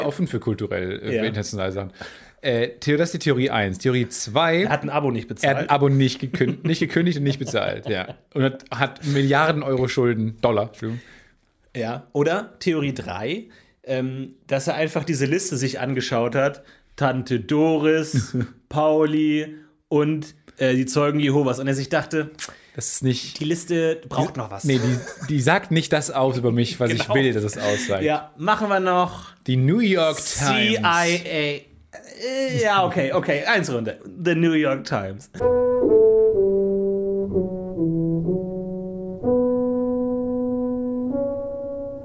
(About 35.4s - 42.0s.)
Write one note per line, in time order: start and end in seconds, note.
35.40 35.86 B3
35.87 36.33 A3
36.33 37.28 G3
37.33 37.76 F#3
37.76 38.24 E3
38.26 39.21 F#3
39.23 41.10 B3
41.10 42.05 C#4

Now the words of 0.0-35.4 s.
ja offen für kulturell, äh, Ja. für internationale Sachen. Äh, das ist die Theorie 1. Theorie 2. Er hat ein Abo nicht Er bezahlt. hat ein Abo nicht, gekün nicht gekündigt und nicht bezahlt, ja. Und hat, hat Milliarden Euro Schulden, Dollar, Entschuldigung. Ja. Oder Theorie 3, ähm, dass er einfach diese Liste sich angeschaut hat. Tante Doris, Pauli und äh, die Zeugen Jehovas. Und er sich dachte, Das ist nicht. die Liste braucht noch was. Nee, die, die sagt nicht das aus über mich, was ich Genau. will, dass es aussagt. Ja, machen wir noch Die New York Times. CIA. Äh, Ja, okay, okay, eins runter. The New York Times.